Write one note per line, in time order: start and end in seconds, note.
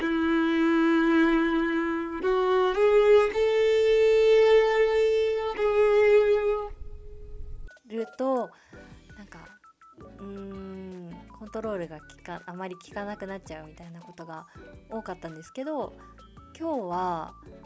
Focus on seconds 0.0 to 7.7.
0.00 2.21 E4
2.21 2.74 F#4
2.74 3.30 G#4
3.33 5.55 A4
5.57 6.68 G#4